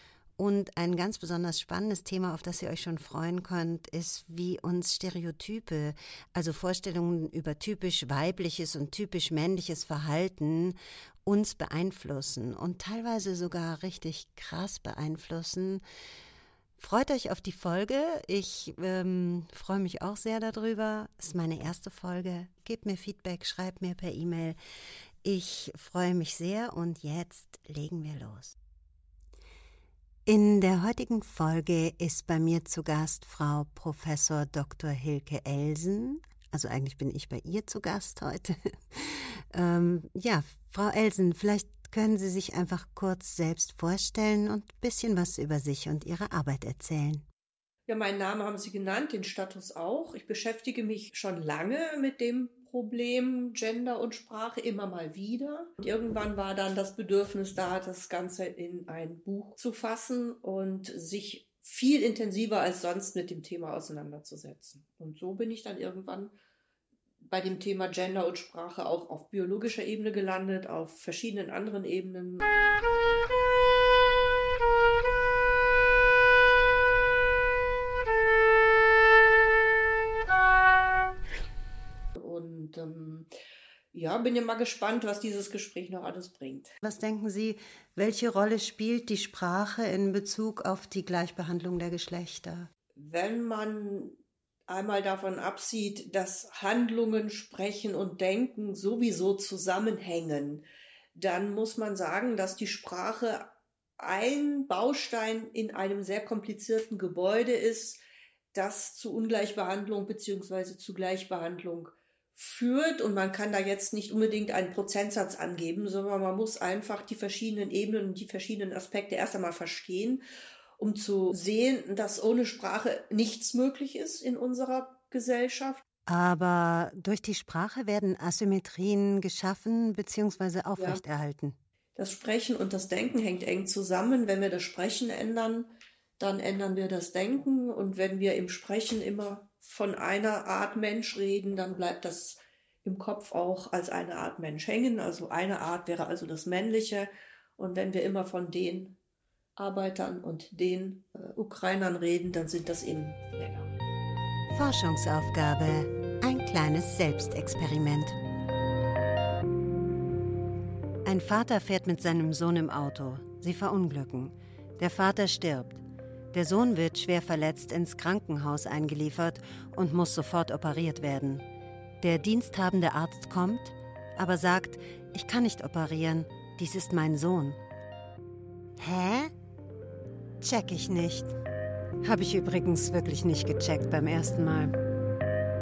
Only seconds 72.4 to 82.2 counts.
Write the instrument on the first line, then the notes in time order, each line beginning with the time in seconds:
oboe
72.40 G#4
72.82 A#4
73.29 B4
74.59 A#4
75.03 B4
78.05 A4
80.28 F#4